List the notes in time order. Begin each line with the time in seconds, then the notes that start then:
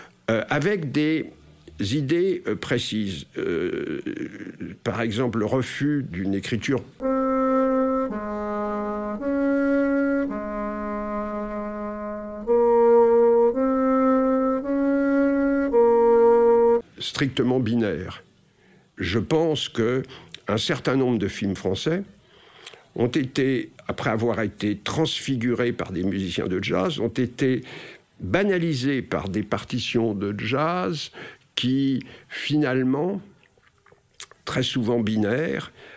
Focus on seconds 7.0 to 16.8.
7.00 C4
8.09 G#3
9.18 C#4
10.29 G#3
12.45 A#3
13.53 C4
14.62 C#4
15.70 A#3